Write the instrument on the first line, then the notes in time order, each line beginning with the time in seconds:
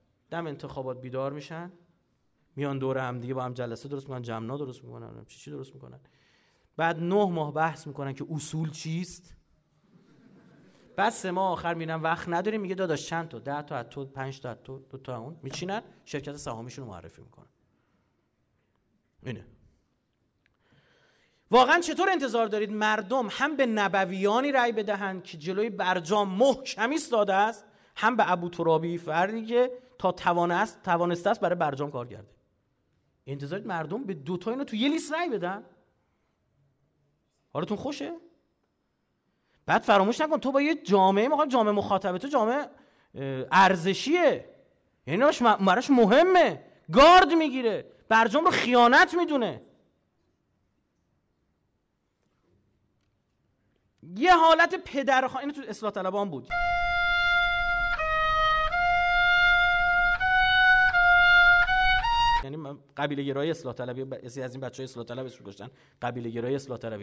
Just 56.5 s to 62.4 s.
oboe
56.50 F5
57.97 D#5
58.70 F5
60.19 F#5
60.92 F5
61.66 F#5
62.02 A#5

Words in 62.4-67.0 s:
یعنی قبیله گرایی اصلاح طلبی از این بچهای اصلاح طلب اسم قبیله گرایی اصلاح طلبی.